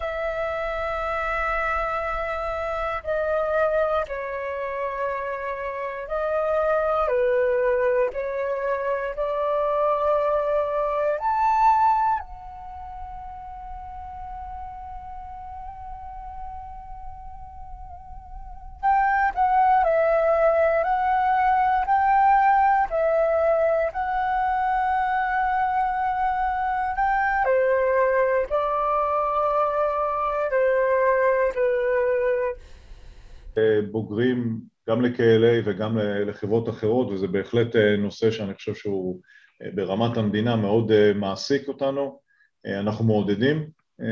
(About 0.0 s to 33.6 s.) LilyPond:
\new Staff \with { instrumentName = "flute" } { \time 4/4 \tempo 4 = 59 e''2. dis''4 | cis''2 dis''4 b'4 | cis''4 d''2 a''4 | fis''1~ |
fis''2~ fis''8 g''8 fis''8 e''8~ | e''8 fis''4 g''4 e''4 fis''8~ | fis''2~ fis''8 g''8 c''4 | d''2 c''4 b'4 | }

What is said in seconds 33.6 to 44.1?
בוגרים גם ל-KLA וגם לחברות אחרות, וזה בהחלט נושא שאני חושב שהוא ברמת המדינה מאוד מעסיק אותנו, אנחנו מעודדים,